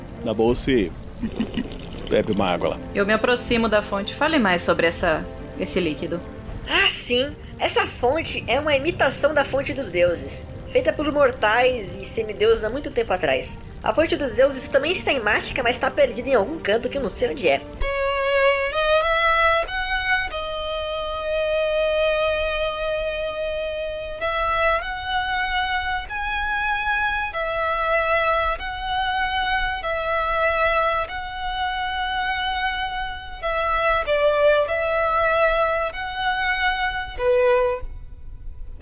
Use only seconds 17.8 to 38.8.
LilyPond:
\new Staff \with { instrumentName = "violin" } { \time 4/4 \tempo 4 = 96 cis''4. dis''8 e''4 fis''4 | dis''1~ | dis''2~ dis''16 e''4 fis''8.~ | fis''4~ fis''16 gis''2 e''8.~ |
e''4~ e''16 fis''2 e''8.~ | e''4~ e''16 fis''2~ fis''8.~ | fis''4 e''4 d''4 e''4~ | e''4 fis''2 b'4 | }